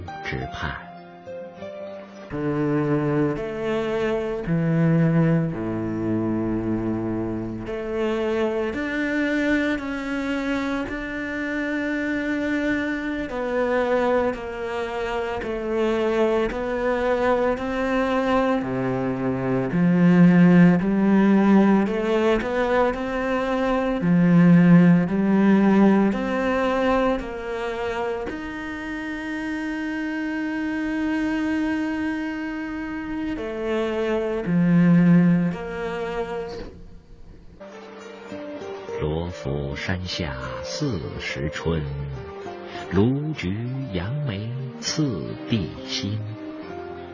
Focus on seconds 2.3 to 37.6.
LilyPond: \new Staff \with { instrumentName = "cello" } { \time 4/4 \tempo 4 = 56 d4 a4 e4 a,4~ | a,4 a4 d'4 cis'4 | d'2~ d'16 b4 ais8.~ | ais16 a4 b4 c'4 c8.~ |
c16 f4 g4 a8 b8 c'8.~ | c'16 f4 g4 c'4 ais8.~ | ais16 dis'2.~ dis'8.~ | dis'4 a4 f4 ais4 | }